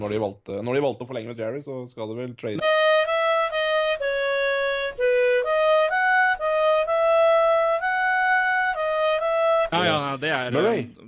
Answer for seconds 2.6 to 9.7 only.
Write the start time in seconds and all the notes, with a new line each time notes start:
2.60 D#5
3.06 E5
3.50 D#5
3.99 C#5
4.98 B4
5.44 D#5
5.89 F#5
6.38 D#5
6.86 E5
7.80 F#5
8.74 D#5
9.19 E5